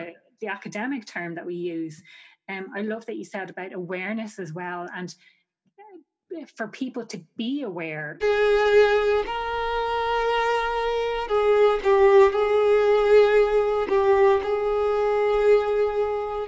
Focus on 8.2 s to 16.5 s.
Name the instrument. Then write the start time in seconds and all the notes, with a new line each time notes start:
violin
8.20 G#4
9.26 A#4
11.28 G#4
11.83 G4
12.32 G#4
13.88 G4
14.43 G#4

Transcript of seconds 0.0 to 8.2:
of the academic term that we use. Um, I love that you said about awareness as well, and uh, for people to be aware.